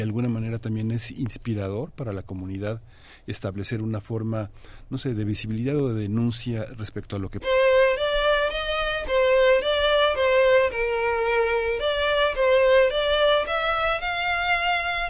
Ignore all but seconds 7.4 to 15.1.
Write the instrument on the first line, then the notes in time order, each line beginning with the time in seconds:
violin
7.43 C5
7.96 D5
8.50 D#5
9.07 C5
9.61 D5
10.15 C5
10.70 A#4
11.79 D5
12.35 C5
12.90 D5
13.46 E5
14.01 F5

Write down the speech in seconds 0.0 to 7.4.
alguna manera también es inspirador para la comunidad establecer una forma, no sé, de visibilidad o de denuncia respecto a lo que